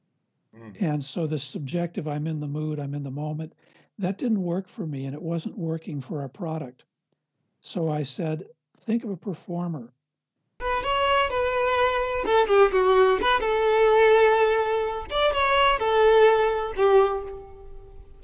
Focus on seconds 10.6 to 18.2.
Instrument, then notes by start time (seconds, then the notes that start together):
violin
10.60 B4
10.83 C#5
11.30 B4
12.25 A4
12.47 G4
12.72 F#4
13.21 B4
13.40 A4
15.10 D5
15.33 C#5
15.79 A4
16.76 G4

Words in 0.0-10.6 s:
Mm. And so the subjective, I'm in the mood, I'm in the moment, that didn't work for me and it wasn't working for our product. So I said, think of a performer